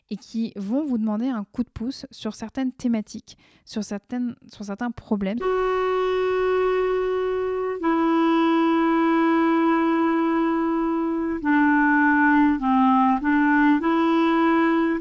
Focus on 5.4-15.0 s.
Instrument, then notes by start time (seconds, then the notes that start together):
clarinet
5.40 F#4
7.79 E4
11.40 D4
12.59 C4
13.20 D4
13.79 E4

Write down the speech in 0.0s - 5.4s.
et qui vont vous demander un coup de pouce sur certaines thématiques, sur, certains problèmes,